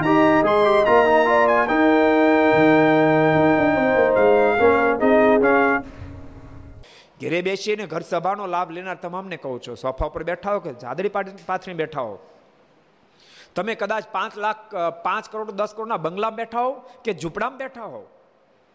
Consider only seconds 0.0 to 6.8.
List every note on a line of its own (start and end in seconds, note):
0.00 0.41 D#4
0.00 0.44 G4
0.00 1.28 D#5
0.00 0.43 A#5
0.42 0.84 G#3
0.42 0.64 G#4
0.42 0.85 C6
0.64 0.84 G4
0.85 1.69 A#3
0.85 1.05 F4
0.85 1.47 A#5
1.05 1.25 D#4
1.25 1.67 F4
1.25 1.68 D5
1.47 1.67 G#5
1.67 4.57 D#4
1.67 2.52 D#4
1.67 3.73 A#4
1.67 4.14 G5
2.53 3.34 D#3
3.34 3.55 D#4
3.57 3.75 D4
3.73 3.95 C4
3.73 4.56 C5
3.95 4.15 A#3
4.14 4.58 G#3
4.14 4.97 F5
4.58 5.01 A#3
4.58 4.99 C#4
4.58 4.98 A#4
4.98 5.40 C4
4.98 5.40 D#4
4.98 5.81 G#4
4.98 5.41 D#5
5.40 5.81 C#4
5.40 5.82 C#4
5.40 5.84 F5